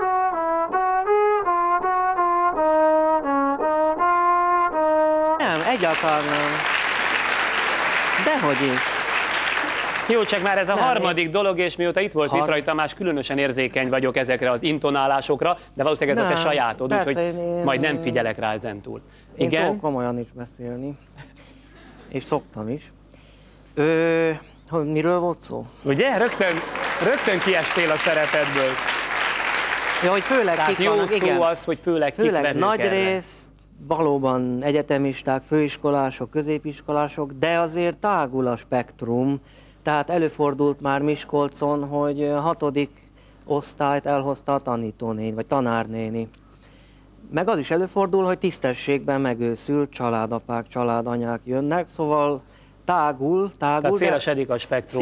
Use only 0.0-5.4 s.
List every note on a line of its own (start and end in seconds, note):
0.00 0.32 F#4
0.32 0.68 E4
0.72 1.06 F#4
1.06 1.42 G#4
1.45 1.81 F4
1.82 2.16 F#4
2.16 2.52 F4
2.55 3.23 D#4
3.23 3.59 C#4
3.60 3.96 D#4
3.99 4.71 F4
4.72 5.40 D#4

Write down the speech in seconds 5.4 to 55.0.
Nem, egyáltalán nem. Dehogy is. Jó, csak már ez a Nem, harmadik dolog, és mióta itt volt Har- Vitrai Tamás, különösen érzékeny vagyok ezekre az intonálásokra, de valószínűleg ez a te Nem, sajátod, úgyhogy én- én- majd nem figyelek rá ezentúl. Én Igen? tudok komolyan is beszélni. És szoktam is. Ö, miről volt szó? Ugye? Rögtön, rögtön kiestél a szerepedből. Ja, hogy főleg Tehát kik jó vannak, szó igen. az, hogy főleg, kik Főleg vevők nagy erre. rész valóban egyetemisták, főiskolások, középiskolások, de azért tágul a spektrum. Tehát előfordult már Miskolcon, hogy hatodik osztályt elhozta a tanítónéni, vagy tanárnéni. Meg az is előfordul, hogy tisztességben megőszült családapák, családanyák jönnek, szóval tágul, tágul, Tehát szélesedik a spektrum.